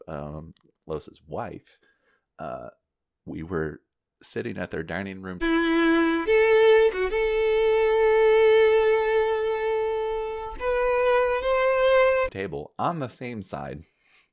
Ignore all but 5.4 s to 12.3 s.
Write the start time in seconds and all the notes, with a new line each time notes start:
5.40 E4
6.26 A4
6.92 F#4
7.10 A4
10.59 B4
11.42 C5